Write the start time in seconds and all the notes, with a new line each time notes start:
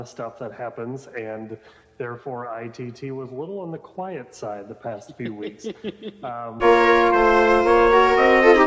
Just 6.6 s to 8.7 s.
6.60 A#3 F4 A#4 C#5
7.11 A3 C5
7.64 A#3 C#5
7.89 F#4 A#4
8.16 C4 D#5
8.42 F4 A4
8.54 D#4 G4